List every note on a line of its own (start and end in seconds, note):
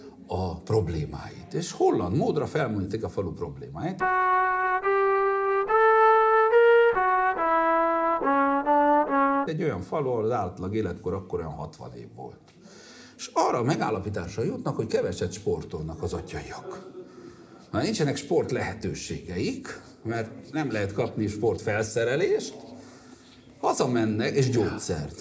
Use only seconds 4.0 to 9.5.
4.00 4.82 F#4
4.82 5.66 G4
5.68 6.51 A4
6.51 6.93 A#4
6.94 7.36 F#4
7.37 8.21 E4
8.23 8.64 C#4
8.64 9.06 D4
9.07 9.47 C#4